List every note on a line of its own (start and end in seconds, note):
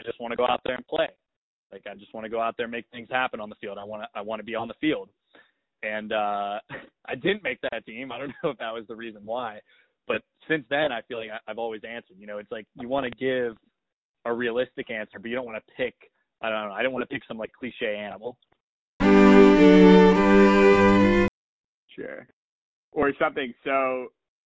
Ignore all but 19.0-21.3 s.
19.00 19.56 G3
19.00 19.57 B3
19.00 20.13 D4
19.00 19.58 G4
19.57 20.15 F#3
19.57 21.28 D4
19.57 20.15 A4
20.14 20.73 G3
20.14 21.00 G4
20.14 21.28 B4
20.73 21.28 G2
21.01 21.28 F4